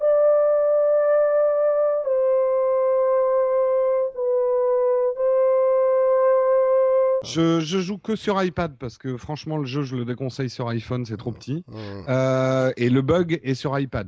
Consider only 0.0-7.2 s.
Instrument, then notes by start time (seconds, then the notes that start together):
horn
0.00 D5
2.04 C5
4.15 B4
5.15 C5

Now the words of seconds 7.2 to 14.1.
Je, je joue que sur iPad parce que franchement le jeu je le déconseille sur iPhone, c'est trop petit. Euh, et le bug est sur iPad.